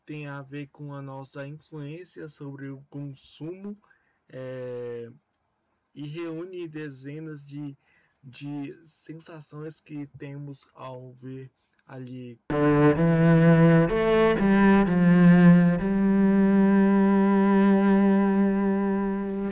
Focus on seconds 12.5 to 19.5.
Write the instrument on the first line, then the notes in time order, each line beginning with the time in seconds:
cello
12.50 D3
12.96 E3
13.88 A3
14.39 G3
14.86 F3
15.79 G3